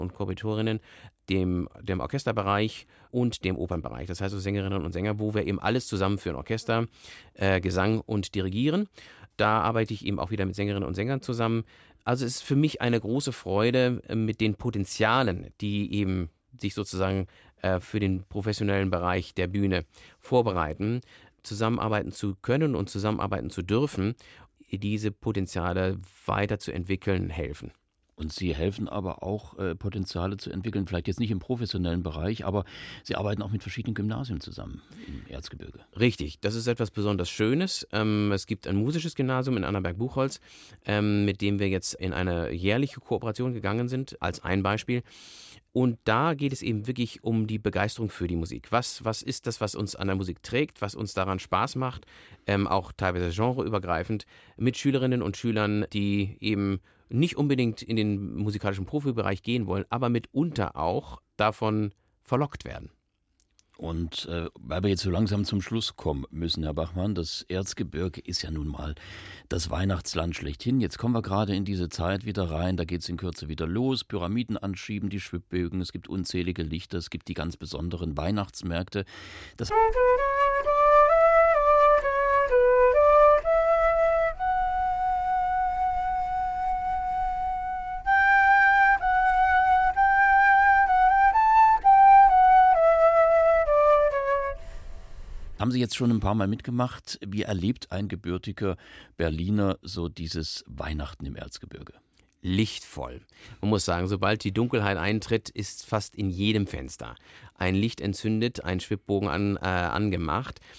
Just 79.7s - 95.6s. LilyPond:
\new Staff \with { instrumentName = "flute" } { \time 4/4 \tempo 4 = 129 a'8 b'8 cis''4 d''4 e''4 | d''4 cis''4 b'4 d''4 | e''2 fis''2~ | fis''1~ |
fis''2 g''2 | fis''2 g''2 | fis''8 g''8 a''4 g''4 fis''4 | e''2 d''4 cis''4 | }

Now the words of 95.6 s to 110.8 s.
haben Sie jetzt schon ein paar Mal mitgemacht. Wie erlebt ein gebürtiger Berliner so dieses Weihnachten im Erzgebirge? Lichtvoll. Man muss sagen, sobald die Dunkelheit eintritt, ist fast in jedem Fenster ein Licht entzündet, ein Schwibbogen an, äh, angemacht.